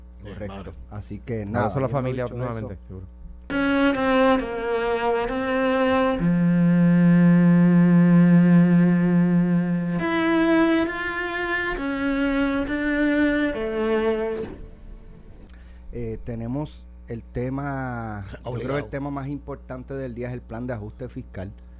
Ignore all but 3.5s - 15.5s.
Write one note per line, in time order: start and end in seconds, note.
3.50 3.95 C#4
3.95 4.39 C4
4.39 5.28 A#3
5.28 6.17 C4
6.19 9.99 F3
9.99 10.87 E4
10.87 11.76 F4
11.77 12.66 C#4
12.67 13.53 D4
13.53 14.43 A3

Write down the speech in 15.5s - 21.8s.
eh, tenemos el tema, yo creo el tema más importante del día es el plan de ajuste fiscal.